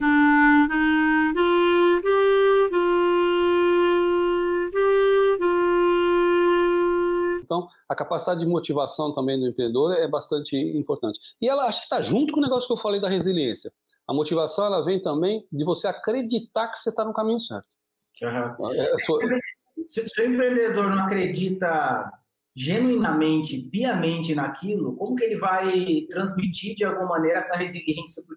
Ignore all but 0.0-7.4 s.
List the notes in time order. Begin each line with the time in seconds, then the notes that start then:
0.00 D4
0.67 D#4
1.34 F4
2.02 G4
2.70 F4
4.72 G4
5.38 F4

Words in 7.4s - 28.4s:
Então, a capacidade de motivação também do empreendedor é bastante importante. E ela acho que está junto com o negócio que eu falei da resiliência. A motivação ela vem também de você acreditar que você está no caminho certo. Uhum. É, sua... se, se o empreendedor não acredita genuinamente, piamente naquilo, como que ele vai transmitir de alguma maneira essa resiliência para o